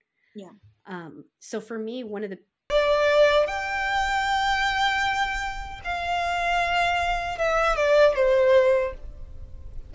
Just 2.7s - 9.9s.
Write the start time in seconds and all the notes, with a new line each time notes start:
2.70 D5
3.47 G5
5.84 F5
7.38 E5
7.76 D5
8.15 C5